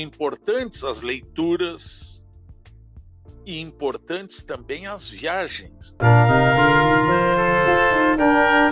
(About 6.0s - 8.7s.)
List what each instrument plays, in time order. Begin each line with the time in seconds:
6.00 tuba A#2, trombone D4, oboe A#4, clarinet F5
6.28 tuba C3, trombone D#4
6.54 tuba D3, trombone F4
6.81 tuba D#3
7.07 tuba F3, clarinet C5
7.36 oboe A4
7.66 tuba F4
7.91 tuba D#4
8.17 tuba D4, trombone D4, oboe A#4, clarinet G5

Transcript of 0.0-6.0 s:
importantes as leituras e importantes também as viagens.